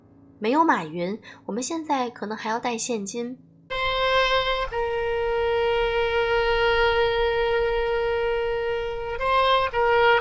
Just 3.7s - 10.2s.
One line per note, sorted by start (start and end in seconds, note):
3.70 4.67 C5
4.71 9.19 A#4
9.19 9.69 C5
9.73 10.21 A#4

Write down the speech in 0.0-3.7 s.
没有马云，我们现在可能还要带现金。